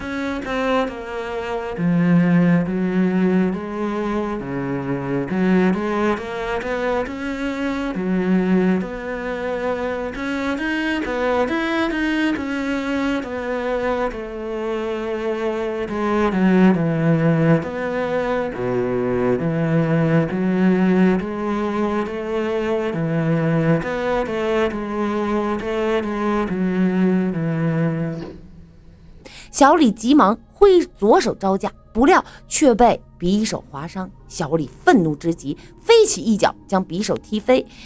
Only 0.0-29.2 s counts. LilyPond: \new Staff \with { instrumentName = "cello" } { \time 4/4 \tempo 4 = 68 cis'8 c'8 ais4 f4 fis4 | gis4 cis4 fis8 gis8 ais8 b8 | cis'4 fis4 b4. cis'8 | dis'8 b8 e'8 dis'8 cis'4 b4 |
a2 gis8 fis8 e4 | b4 b,4 e4 fis4 | gis4 a4 e4 b8 a8 | gis4 a8 gis8 fis4 e4 | }